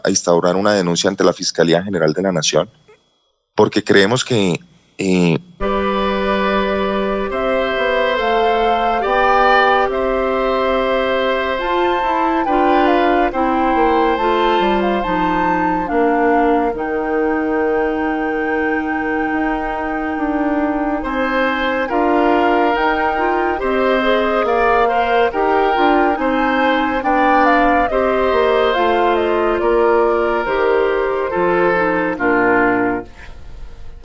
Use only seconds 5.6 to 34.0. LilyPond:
<<
  \new Staff \with { instrumentName = "flute" } { \time 4/4 \tempo 4 = 70 d''2 e''4 f''4 | g''4 e''2 a''4 | g''8 f''8 g''4 a''8. f''16 a''4 | f''4 g''2.~ |
g''2 gis''4 f''4 | g''4 dis''4 f''4 g''4 | gis''4 g''8 f''8 dis''4 f''8 dis''8 | d''4 c''2 ais'4 | }
  \new Staff \with { instrumentName = "oboe" } { \time 4/4 b'2 c''2 | d''4 c''2. | b'4 c''2. | ais'1~ |
ais'2 c''4 ais'4~ | ais'4 c''4 d''8 c''8 ais'4 | c''4 d''4 c''2 | ais'2 a'4 f'4 | }
  \new Staff \with { instrumentName = "clarinet" } { \time 4/4 g'2. a'4 | g'2. f'8 e'8 | f'4 e'4 f'4 dis'4 | d'4 dis'2.~ |
dis'2. f'4 | dis'8 f'8 g'8 gis'4 ais'8 g'8 f'8 | dis'4 d'4 g'4 f'4~ | f'4 g'4 f'8 dis'8 d'4 | }
  \new Staff \with { instrumentName = "bassoon" } { \time 4/4 g2 c'8 b8 a4 | b4 c'2 f'8 e'8 | d'4 c'8 ais8 a8 g8 f4 | ais4 dis2. |
dis'4 d'4 c'4 d'4 | dis'4 c'4 ais4 dis'8 d'8 | c'4 b4 c'8 ais8 a4 | ais4 dis4 f4 ais,4 | }
>>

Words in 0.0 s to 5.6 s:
a instaurar una denuncia ante la Fiscalía General de la Nación, porque creemos que eh,